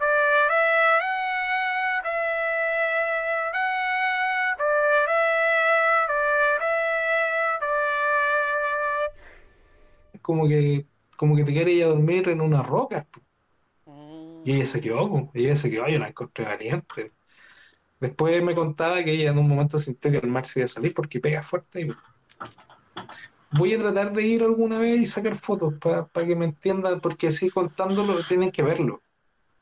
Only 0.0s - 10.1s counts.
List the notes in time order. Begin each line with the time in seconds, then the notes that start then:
0.00 D5
0.49 E5
1.00 F#5
2.03 E5
3.53 F#5
4.58 D5
5.07 E5
6.08 D5
6.60 E5
7.60 D5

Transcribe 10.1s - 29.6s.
Es como que, como que te quedaría a dormir en una roca. mm, Y ella se quedó, po. ella se quedó, yo la encontré valiente. Después me contaba que ella en un momento sintió que el mar se iba a salir porque pega fuerte. y- Voy a tratar de ir alguna vez y sacar fotos para que me entiendan, porque así contándolo tienen que verlo.